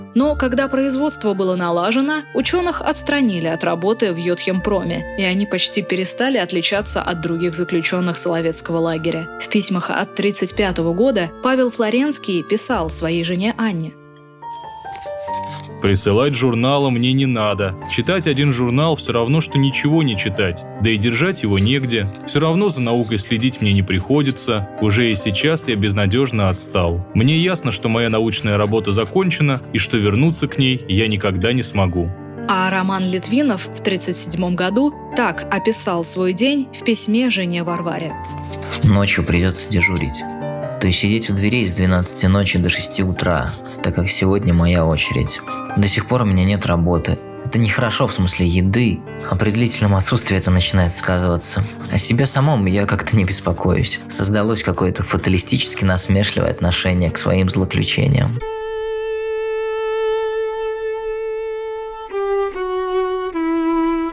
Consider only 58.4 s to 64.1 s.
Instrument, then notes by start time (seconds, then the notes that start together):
violin
58.40 A4
62.11 G4
62.54 F#4
63.33 E4